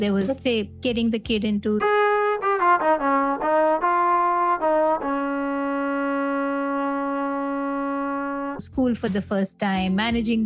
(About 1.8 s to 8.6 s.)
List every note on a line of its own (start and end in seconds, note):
1.80 2.39 G#4
2.42 2.59 G4
2.59 2.79 F4
2.80 2.99 D#4
2.99 3.39 C#4
3.42 3.81 D#4
3.81 4.60 F4
4.60 5.00 D#4
5.01 8.59 C#4